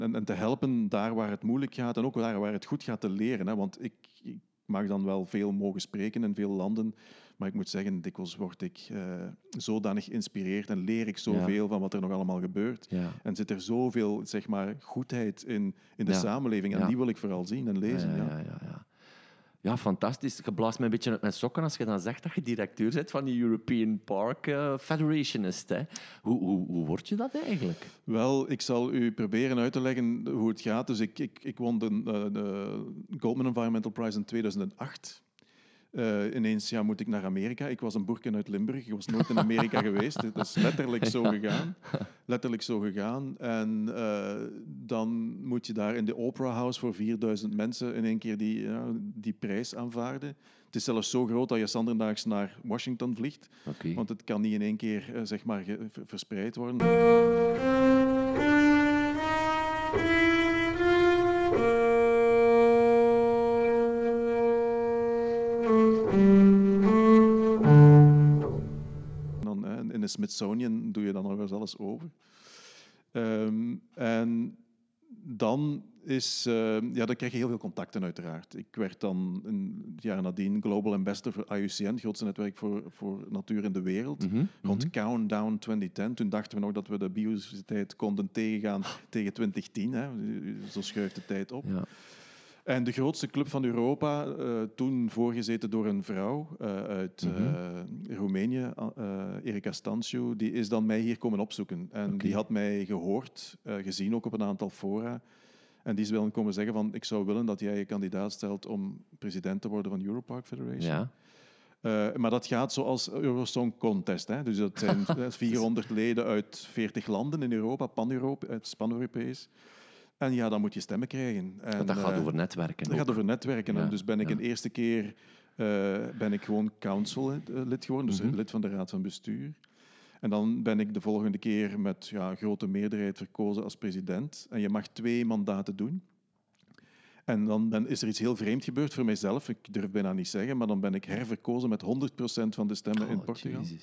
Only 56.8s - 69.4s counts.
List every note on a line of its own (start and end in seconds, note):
56.80 57.57 A#3
57.57 58.36 C4
58.37 59.15 D4
59.15 59.94 D#4
59.97 60.74 E4
60.74 61.53 F4
61.55 65.66 A#3
65.66 66.05 A3
66.10 66.86 G3
66.86 67.64 A3
67.64 68.43 D3